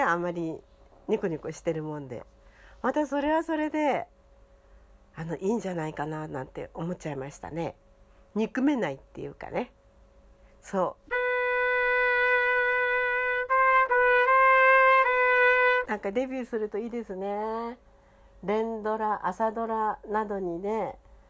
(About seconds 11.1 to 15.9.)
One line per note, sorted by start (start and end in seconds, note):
11.11 13.48 B4
13.49 13.88 C5
13.89 14.26 B4
14.26 15.04 C5
15.04 15.83 B4